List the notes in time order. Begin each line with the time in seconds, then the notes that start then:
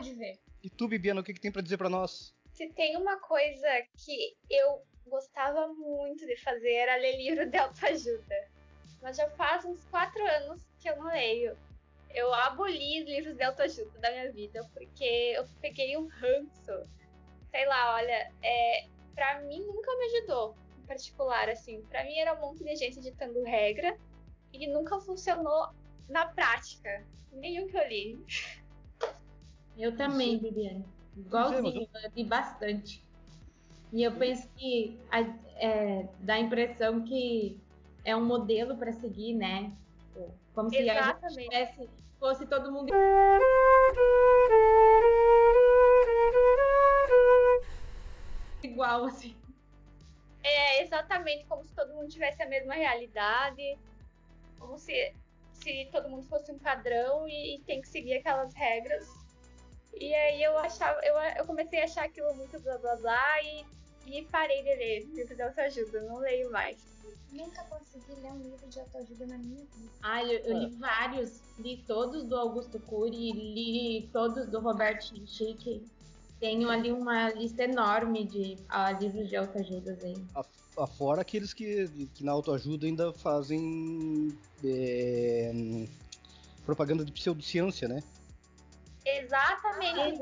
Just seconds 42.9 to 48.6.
42.90 G4
43.39 C5
43.96 B4
44.49 A4
45.00 A#4
45.52 B4
46.05 A#4
46.32 B4
46.56 C#5
47.09 B4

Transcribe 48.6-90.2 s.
igual, assim. É exatamente como se todo mundo tivesse a mesma realidade, como se, se todo mundo fosse um padrão e, e tem que seguir aquelas regras. E aí eu achava, eu, eu comecei a achar aquilo muito blá blá blá e, e parei de ler livros de autoajuda, não leio mais. Nunca consegui ler um livro de autoajuda na minha vida. Ah, eu, eu li vários, li todos do Augusto Cury, li todos do Roberto Chique. Tenho ali uma lista enorme de uh, livros de autoajuda aí. Afora aqueles que, que na autoajuda ainda fazem é, propaganda de pseudociência, né? Exatamente.